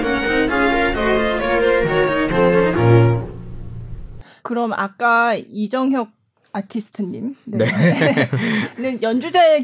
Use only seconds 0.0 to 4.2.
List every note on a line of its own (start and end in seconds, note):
0.00 0.23 A#3
0.00 0.25 C#4
0.00 0.49 A#4
0.00 0.48 F#5
0.26 0.48 C4
0.26 0.48 D#4
0.48 0.94 C#4
0.48 0.93 F4
0.48 0.72 G#4
0.48 0.95 F5
0.72 0.95 A#4
0.93 1.39 A3
0.93 1.16 F#4
0.93 1.41 C5
0.93 1.39 D#5
1.17 1.85 F4
1.39 1.84 A#3
1.39 2.32 A#4
1.39 1.61 C#5
1.61 1.83 C5
1.84 2.29 D#3
1.84 2.07 F#4
1.84 2.29 C#5
2.07 2.30 D#4
2.29 2.75 F3
2.29 2.54 C4
2.29 2.73 A4
2.29 2.75 C5
2.54 2.63 C#4
2.63 2.74 D#4
2.73 3.21 A#2
2.73 3.21 C#4
2.73 3.19 F4
2.73 3.21 A#4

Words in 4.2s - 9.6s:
그럼 아까 이정혁 아티스트님. 네. 네. 네. 연주자의